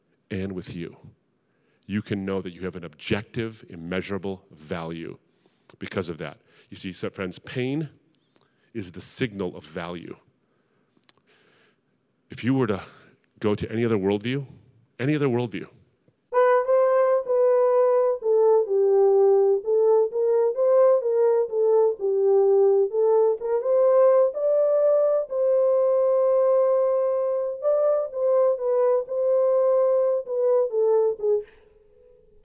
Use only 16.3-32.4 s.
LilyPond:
\new Staff \with { instrumentName = "horn" } { \time 4/4 \tempo 4 = 127 b'8. c''4~ c''16 b'2 | a'4 g'2 a'4 | ais'4 c''4 ais'4 a'4 | g'2 a'4 ais'8 c''8~ |
c''4 d''2 c''4~ | c''1 | d''4 c''4 b'4 c''4~ | c''4. b'4 a'4 gis'8 | }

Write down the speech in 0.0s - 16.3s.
and with you. You can know that you have an objective, immeasurable value because of that. You see, friends, pain is the signal of value. If you were to go to any other worldview, any other worldview,